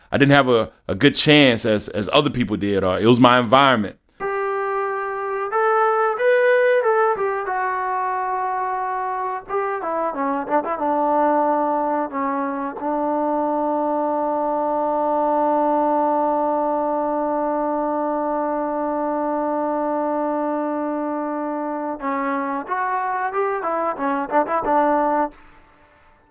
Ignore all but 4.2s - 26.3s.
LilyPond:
\new Staff \with { instrumentName = "trombone" } { \time 4/4 \tempo 4 = 91 g'2 a'4 b'4 | a'8 g'8 fis'2. | g'8 e'8 cis'8 d'16 e'16 d'2 | cis'4 d'2.~ |
d'1~ | d'1~ | d'2. cis'4 | fis'4 g'8 e'8 cis'8 d'16 e'16 d'4 | }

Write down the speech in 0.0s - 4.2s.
I didn't have a, a good chance as, as other people did. Or it was my environment.